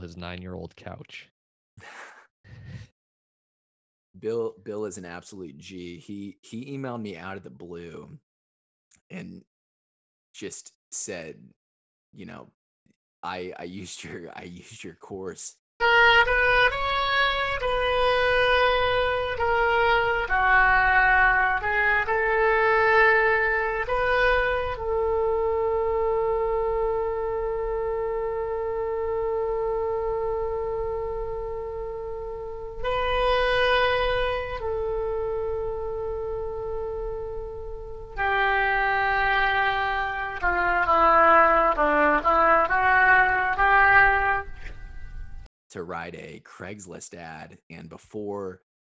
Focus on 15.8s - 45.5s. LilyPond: \new Staff \with { instrumentName = "oboe" } { \time 4/4 \tempo 4 = 67 ais'8 b'8 cis''4 b'2 | ais'4 fis'4. gis'8 a'4~ | a'4 b'4 a'2~ | a'1~ |
a'2. b'4~ | b'4 a'2.~ | a'4 g'2~ g'8 f'8 | e'4 d'8 e'8 fis'4 g'4 | }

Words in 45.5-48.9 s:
to write a Craigslist ad, and before